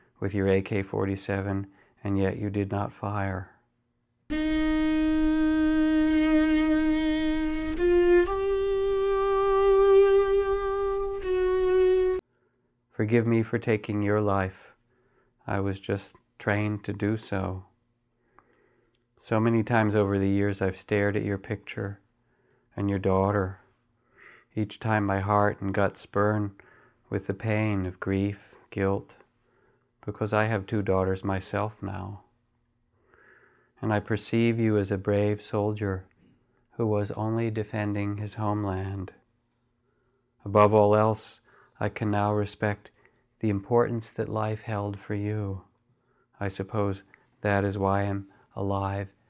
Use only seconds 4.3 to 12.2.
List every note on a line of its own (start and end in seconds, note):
4.30 7.74 D#4
7.77 8.26 F4
8.26 11.21 G4
11.22 12.19 F#4